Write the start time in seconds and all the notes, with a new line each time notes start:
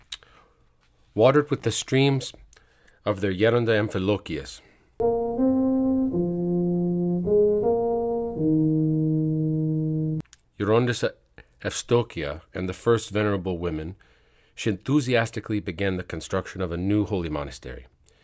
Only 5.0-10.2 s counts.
5.00 A#3
5.37 C4
6.12 F3
7.25 G#3
7.62 A#3
8.36 D#3